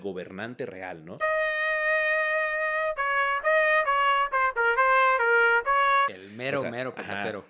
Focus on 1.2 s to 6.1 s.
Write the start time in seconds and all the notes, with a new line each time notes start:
1.20 D#5
2.96 C#5
3.43 D#5
3.85 C#5
4.32 C5
4.56 A#4
4.76 C5
5.18 A#4
5.65 C#5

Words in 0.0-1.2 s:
gobernante real, ¿no?